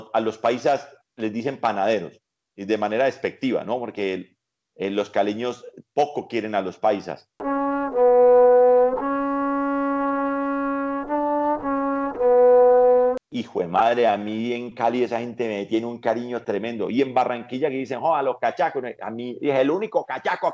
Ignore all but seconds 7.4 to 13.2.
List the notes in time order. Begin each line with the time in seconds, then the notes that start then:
7.40 C#4
7.91 B3
8.99 C#4
11.07 D4
11.62 C#4
12.15 B3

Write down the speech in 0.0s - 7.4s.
a los paisas les dicen panaderos, y de manera despectiva, ¿no? Porque eh, los caleños poco quieren a los paisas.